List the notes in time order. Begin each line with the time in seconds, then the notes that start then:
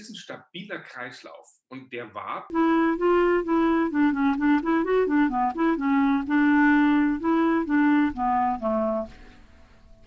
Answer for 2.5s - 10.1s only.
2.50 E4
2.97 F4
3.44 E4
3.90 D4
4.12 C#4
4.37 D4
4.62 E4
4.84 F#4
5.07 D4
5.28 B3
5.55 E4
5.76 C#4
6.27 D4
7.20 E4
7.65 D4
8.13 B3
8.59 A3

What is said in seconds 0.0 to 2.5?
ist ein stabiler Kreislauf und der war